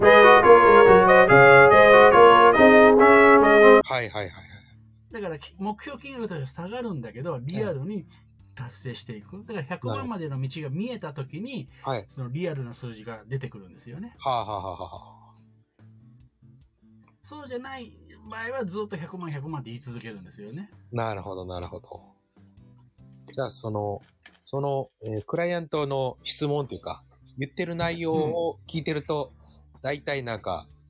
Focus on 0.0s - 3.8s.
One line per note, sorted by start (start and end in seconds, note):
0.00 0.40 G#3
0.00 0.23 G#4
0.00 0.45 B4
0.00 0.43 D#5
0.23 0.43 F#4
0.43 0.66 A#3
0.43 0.85 F4
0.43 1.06 A#4
0.43 1.06 C#5
0.66 0.87 G#3
0.86 1.30 F#3
0.86 1.27 F#4
1.06 1.28 C5
1.06 1.28 D#5
1.27 1.71 C#3
1.27 1.91 G#4
1.27 1.72 C#5
1.27 1.70 F5
1.70 2.13 G#3
1.70 2.14 C5
1.70 2.11 D#5
1.92 2.12 F#4
2.11 2.56 A#3
2.11 2.54 F4
2.11 2.54 A#4
2.11 2.52 C#5
2.52 2.99 C4
2.52 2.97 D#4
2.52 3.81 G#4
2.52 2.95 D#5
2.99 3.61 C#4
2.99 3.40 C#4
2.99 3.41 E5
3.40 3.81 G#3
3.40 3.81 D#5
3.61 3.81 C4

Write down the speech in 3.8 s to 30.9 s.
はいはいはい。だから目標金額としては下がるんだけど、リアルに達成していく。だから100万までの道が見えたときに、はい、そのリアルな数字が出てくるんですよね。はあ、はあはあ、そうじゃない 場合はずっと100万100万って言い続けるんですよね。なるほど、なるほど。じゃあ、その、その、えー、クライアントの質問というか、言ってる内容を聞いてると、大体なんか、